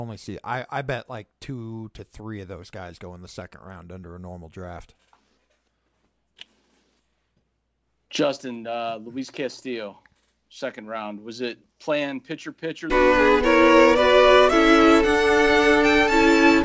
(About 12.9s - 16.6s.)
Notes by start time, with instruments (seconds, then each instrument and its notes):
12.90 cello B3, viola D4, violin F#4 B4
13.18 violin G#4
13.43 viola E4, violin A#4 C#5
13.95 viola F#4, violin B4 D5
14.49 cello C#4, viola E4, violin A4 E5
15.03 viola D4, cello D4, violin F#5
15.83 violin G5
16.08 cello C#4, viola E4, violin A5